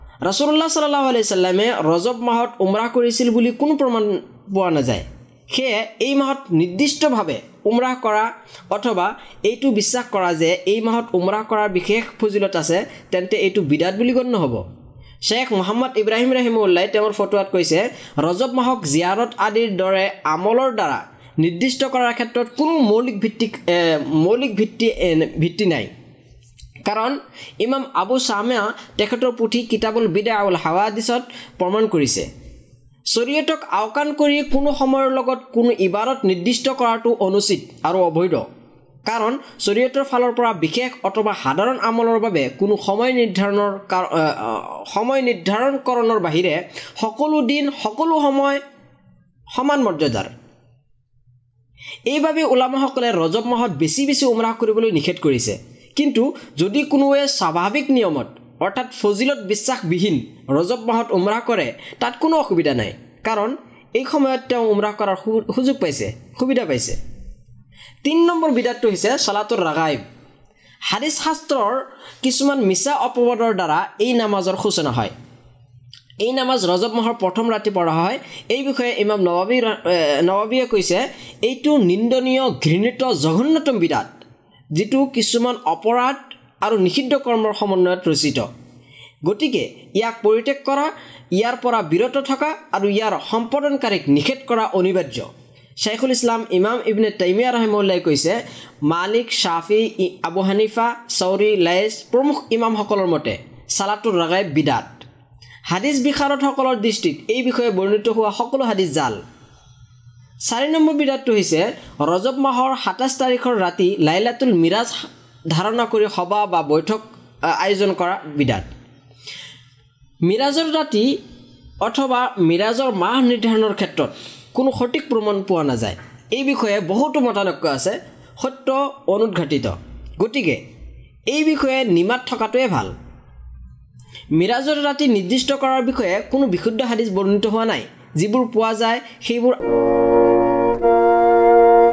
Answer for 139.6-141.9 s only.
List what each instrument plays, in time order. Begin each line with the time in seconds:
139.60 bassoon A#2, horn C#4 F4, flute A#4
140.78 bassoon A#3, horn F4 A#4, flute F5